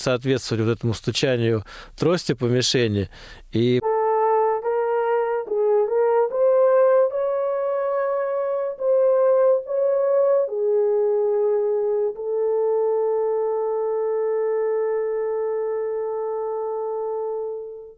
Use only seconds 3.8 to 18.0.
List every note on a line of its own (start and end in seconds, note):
3.81 4.63 A4
4.63 5.46 A#4
5.47 5.87 G#4
5.87 6.29 A#4
6.30 7.10 C5
7.10 8.77 C#5
8.78 9.61 C5
9.65 10.47 C#5
10.47 12.14 G#4
12.15 17.98 A4